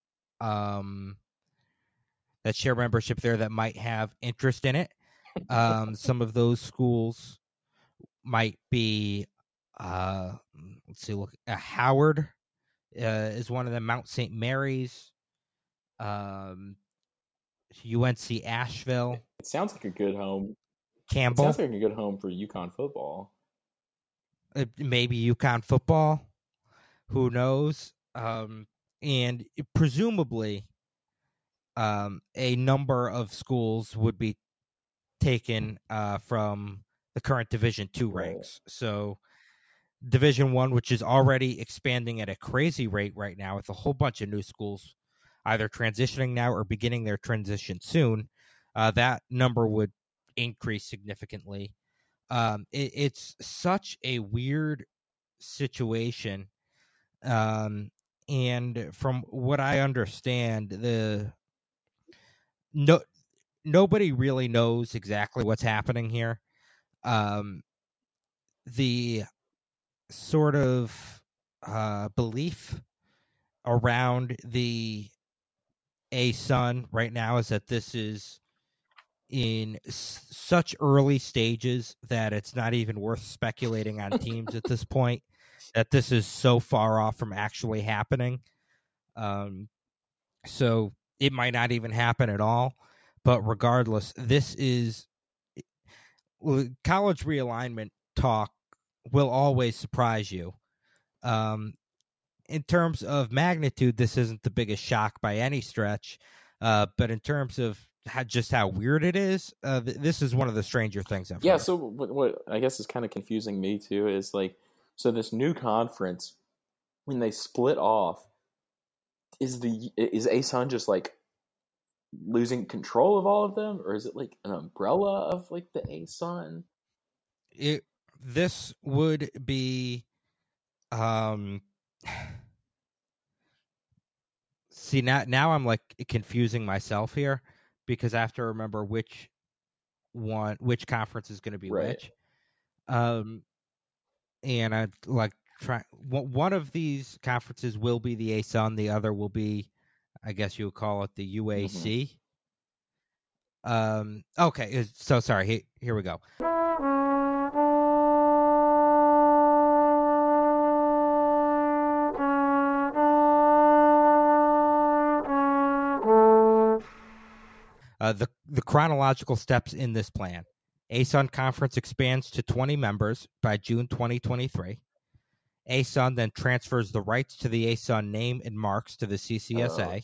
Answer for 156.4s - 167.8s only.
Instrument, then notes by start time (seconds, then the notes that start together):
trombone
156.40 E4
156.79 C#4
157.52 D4
162.17 C#4
162.93 D4
165.25 C#4
166.03 A3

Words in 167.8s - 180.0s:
uh, the the chronological steps in this plan. ASUN conference expands to 20 members by June 2023. ASUN then transfers the rights to the ASUN name and marks to the CCSA.